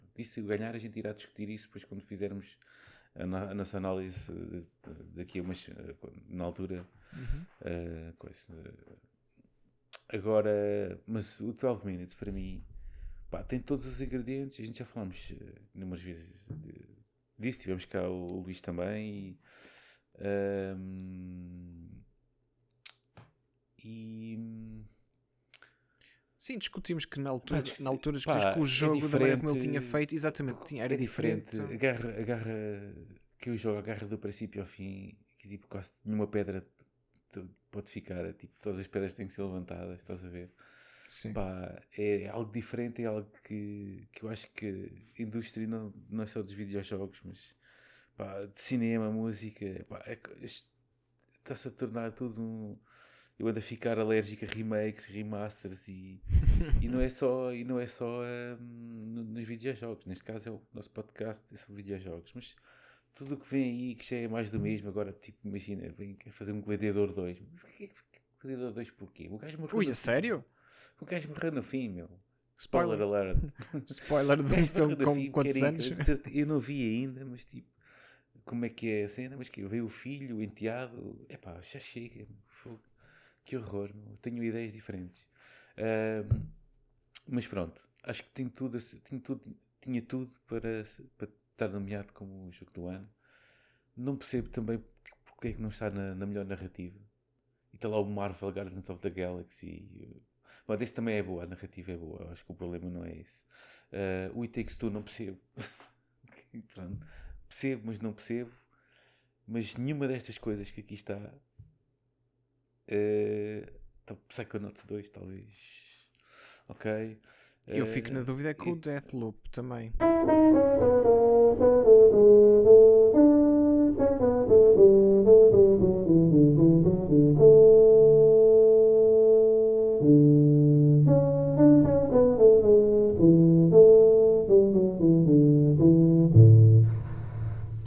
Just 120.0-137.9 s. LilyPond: \new Staff \with { instrumentName = "tuba" } { \time 4/4 \tempo 4 = 114 e'8 dis'8 cis'8 b8 ais4 b8 a8 | gis4 a4 d'4. cis'8 | b8 a8 g4 a8 g8 fis8 e8 | d8 e8 fis8 d8 a2~ |
a2. d4~ | d4 cis'4 d'8 cis'8 b8 a8 | gis4 e4 a4. g8 | fis8 e8 d4 e4 a,4 | }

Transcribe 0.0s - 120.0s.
Eh, se ganhar, a gente irá discutir isso depois quando fizermos a, nossa análise daqui a umas. Eh, na altura. Uhum. Uh, coisa, Agora, mas o 12 Minutes para mim pá, tem todos os ingredientes. A gente já falámos numas vezes disso. Tivemos cá o, o Luís também. E, um, e Sim, discutimos que na altura, na altura pá, que o é jogo, é da maneira como ele tinha feito, exatamente, tinha, era é diferente. diferente. Agarra, agarra, que o jogo agarra do princípio ao fim, que tipo, quase nenhuma pedra pode ficar, tipo, todas as pedras têm que ser levantadas, estás a ver? Sim. Pá, é algo diferente, é algo que, que eu acho que a indústria não, não é só dos videojogos, mas pá, de cinema, música, pá, é, está-se a tornar tudo um. Eu ando a ficar alérgico a remakes, remasters e, e não é só, e não é só um, nos videojogos. Neste caso é o nosso podcast é sobre videojogos, mas tudo o que vem aí que já é mais do mesmo, agora, tipo, imagina, vem fazer um Gladiador 2. Mas Gladiador 2 porquê? O gajo morreu. Ui, a sério? O gajo morreu no fim, meu. Spoiler, Spoiler alert. Spoiler de um filme com fim, quantos anos? Eu não vi ainda, mas tipo, como é que é a cena? Mas que veio o filho, o enteado. É pá, já chega. Fogo. Que horror, meu. Tenho ideias diferentes. Uh, mas pronto, acho que tem tudo, tinha tudo, tinha tudo para, para estar nomeado como o jogo do ano. Não percebo também porque é que não está na, na melhor narrativa. E está lá o Marvel Guardians of the Galaxy. Mas esse também é boa, a narrativa é boa. Acho que o problema não é esse. Uh, o It Takes Two não percebo. Pronto. Percebo, mas não percebo. Mas nenhuma destas coisas que aqui está. Uh, Psychonauts 2, talvez. Ok. Eu fico na dúvida é com o Deathloop também.